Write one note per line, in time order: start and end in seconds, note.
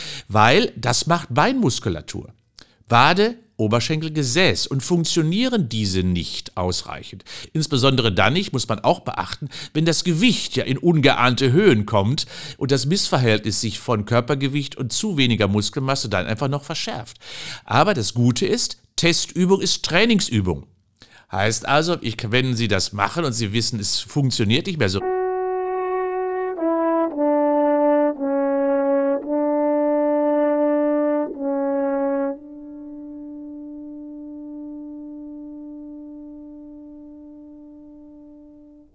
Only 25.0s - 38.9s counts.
25.00 26.57 F#4
26.57 27.10 E4
27.10 28.15 D4
28.15 29.21 C#4
29.22 31.32 D4
31.33 32.35 C#4
32.35 38.93 D4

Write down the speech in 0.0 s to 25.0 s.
Weil das macht Beinmuskulatur. Wade, Oberschenkel, Gesäß und funktionieren diese nicht ausreichend. Insbesondere dann nicht, muss man auch beachten, wenn das Gewicht ja in ungeahnte Höhen kommt und das Missverhältnis sich von Körpergewicht und zu weniger Muskelmasse dann einfach noch verschärft. Aber das Gute ist, Testübung ist Trainingsübung. Heißt also, ich, wenn Sie das machen und Sie wissen, es funktioniert nicht mehr so